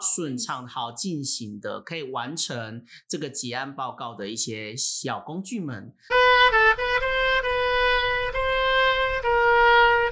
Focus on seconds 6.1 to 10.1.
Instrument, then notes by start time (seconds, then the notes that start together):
oboe
6.10 B4
6.51 A4
6.78 B4
7.00 C5
7.42 B4
8.33 C5
9.23 A#4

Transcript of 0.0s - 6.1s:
顺畅、好进行的，可以完成这个结案报告的一些小工具们。